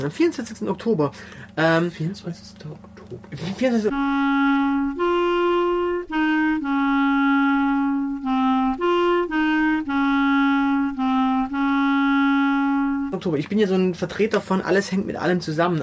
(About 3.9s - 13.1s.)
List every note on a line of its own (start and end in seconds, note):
3.90 4.96 C#4
4.96 6.04 F4
6.09 6.60 D#4
6.60 8.22 C#4
8.22 8.76 C4
8.77 9.28 F4
9.28 9.82 D#4
9.86 10.94 C#4
10.94 11.48 C4
11.50 13.12 C#4